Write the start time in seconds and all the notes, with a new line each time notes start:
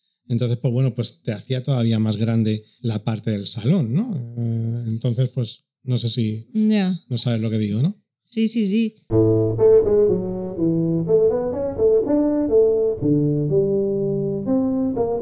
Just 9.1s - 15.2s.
9.10 A2
9.58 A3
9.84 G#3
10.08 F#3
10.57 E3
11.07 A3
11.30 B3
11.52 C#4
11.77 A3
12.06 D4
12.48 A3
13.01 D3
13.49 G3
14.45 C4
14.96 A#3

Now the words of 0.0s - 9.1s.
Entonces, pues bueno, pues te hacía todavía más grande la parte del salón, ¿no? Eh, Entonces, pues no sé si no sabes lo que digo, ¿no? Sí, sí, sí.